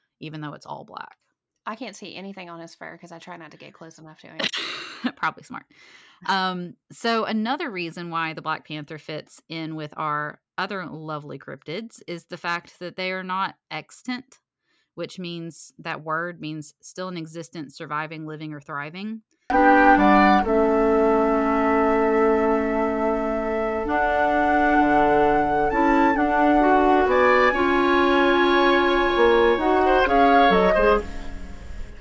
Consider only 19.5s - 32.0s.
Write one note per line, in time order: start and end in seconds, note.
19.50 19.96 B3
19.50 20.43 D4
19.50 19.98 G4
19.50 19.97 G5
19.96 20.42 G3
19.96 20.42 D5
19.96 20.44 F#5
20.42 23.86 A3
20.42 23.85 C#4
20.42 27.06 A4
20.42 23.86 E5
23.85 25.68 D4
23.85 24.78 D4
23.85 25.70 F#5
24.79 25.70 D3
25.70 26.15 C#4
25.70 26.13 E4
25.70 26.16 A5
26.13 26.59 D4
26.13 27.06 D4
26.13 27.07 F#5
26.59 27.51 F#4
27.06 27.52 B3
27.06 27.53 D5
27.06 29.59 G#5
27.52 29.12 C#4
27.52 29.60 F4
27.52 29.82 C#5
29.16 29.57 A#3
29.57 30.02 D#4
29.57 30.05 F#4
29.57 30.04 F#5
29.85 30.08 C5
30.05 30.49 C#4
30.05 30.48 G#4
30.05 30.74 C#5
30.05 30.52 F5
30.48 30.72 F#3
30.48 30.70 A4
30.48 30.98 D#5
30.74 31.00 G#3
30.74 31.01 G#4
30.74 30.97 C5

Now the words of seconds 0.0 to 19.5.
even though it's all black. I can't see anything on his fur because I try not to get close enough to him. Probably smart. Um, so another reason why the Black Panther fits in with our other lovely cryptids is the fact that they are not extant, which means that word means still in existence, surviving, living, or thriving.